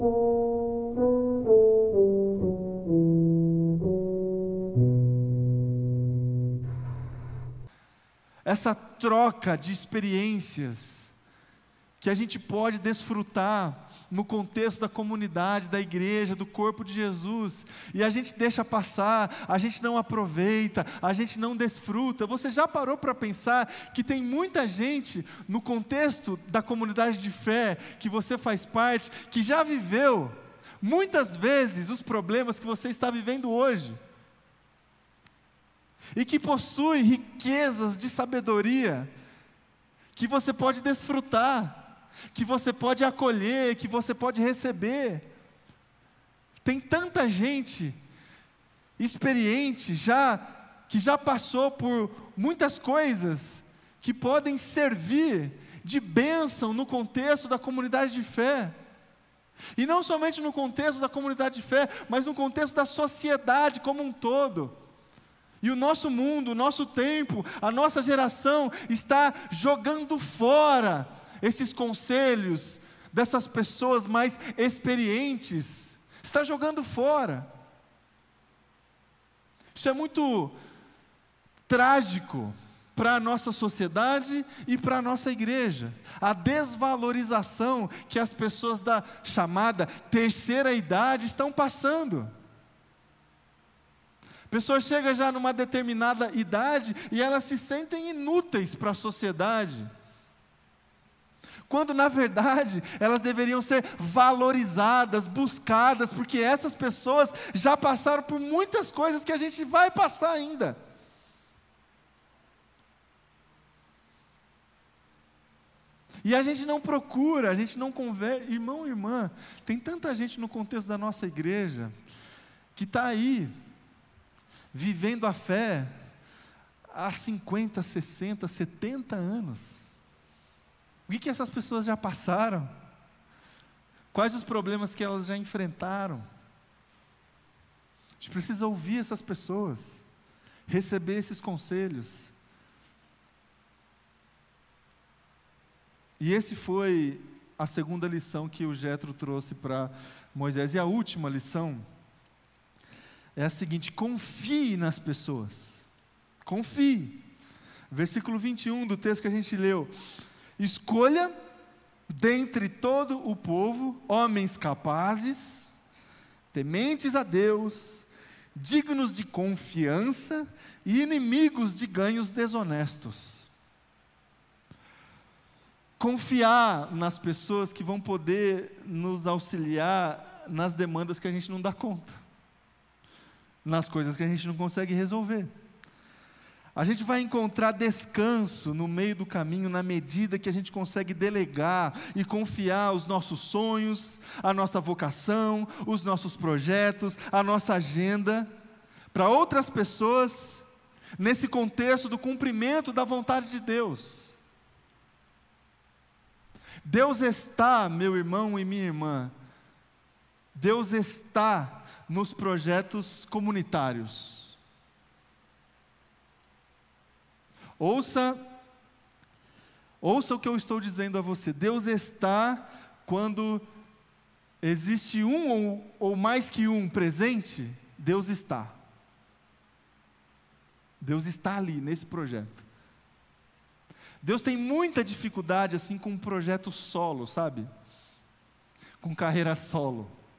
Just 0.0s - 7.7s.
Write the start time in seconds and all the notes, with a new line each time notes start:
0.00 A#3
0.96 B3
1.45 A3
1.92 G3
2.40 F#3
2.86 E3
3.82 F#3
4.75 B2